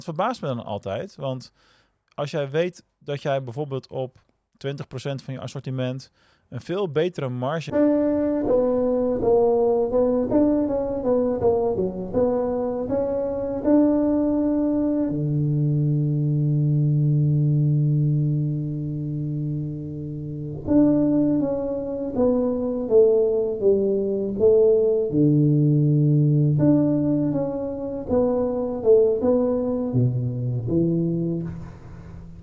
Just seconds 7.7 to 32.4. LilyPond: \new Staff \with { instrumentName = "tuba" } { \time 4/4 \tempo 4 = 81 d'4 b4 ais4 b8 d'8 | cis'8 b8 ais8 fis8 b4 cis'4 | d'2 d2~ | d1~ |
d4. d'4 cis'4 b8~ | b8 a4 g4 a4 d8~ | d4. d'4 cis'4 b8~ | b8 a8 b4 b,4 e4 | }